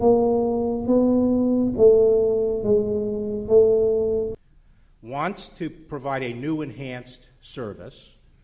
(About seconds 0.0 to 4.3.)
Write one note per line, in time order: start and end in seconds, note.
0.00 0.87 A#3
0.87 1.74 B3
1.77 2.63 A3
2.63 3.48 G#3
3.48 4.35 A3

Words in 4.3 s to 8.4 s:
wants to provide a new enhanced service,